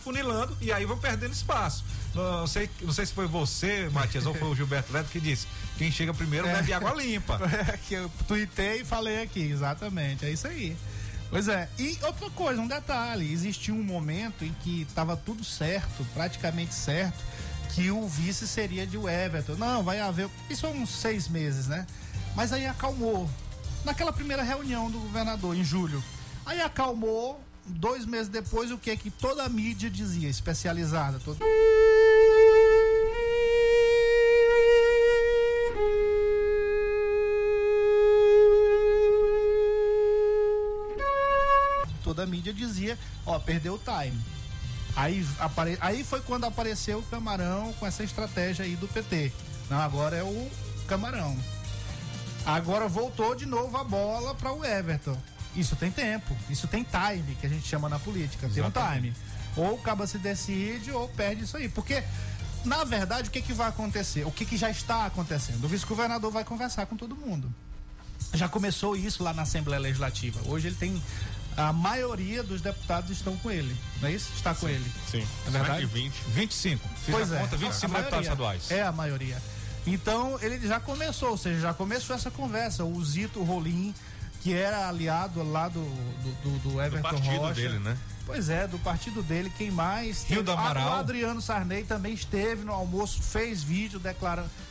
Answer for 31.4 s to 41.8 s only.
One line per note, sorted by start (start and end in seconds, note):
31.40 33.12 A4
33.12 35.73 A#4
35.75 40.97 G#4
40.98 41.84 C#5